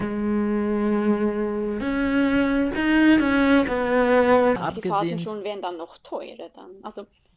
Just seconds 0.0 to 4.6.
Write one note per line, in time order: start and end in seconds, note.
0.00 1.80 G#3
1.80 2.71 C#4
2.75 3.19 D#4
3.19 3.65 C#4
3.67 4.56 B3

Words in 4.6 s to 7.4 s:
Aber Die abgesehen- privaten Schulen wären dann noch teurer dann. Also